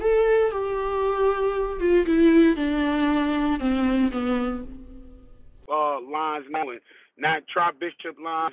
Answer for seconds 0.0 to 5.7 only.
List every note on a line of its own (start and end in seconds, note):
0.00 0.51 A4
0.51 1.80 G4
1.80 2.05 F4
2.05 2.56 E4
2.56 3.59 D4
3.59 4.11 C4
4.11 4.63 B3